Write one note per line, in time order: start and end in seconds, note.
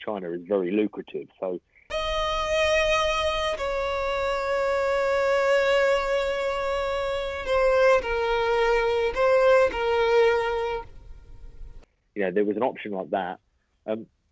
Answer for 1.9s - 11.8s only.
1.90 3.57 D#5
3.57 7.46 C#5
7.46 8.01 C5
8.02 9.13 A#4
9.14 9.70 C5
9.72 10.83 A#4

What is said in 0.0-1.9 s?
China as very lucrative. So,